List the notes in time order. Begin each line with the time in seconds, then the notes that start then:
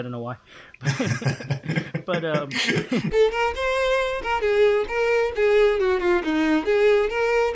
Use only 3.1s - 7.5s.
3.11 A4
3.31 A#4
3.55 C5
4.23 A#4
4.41 G#4
4.88 A#4
5.35 G#4
5.79 F#4
6.00 F4
6.24 D#4
6.65 G#4
7.09 A#4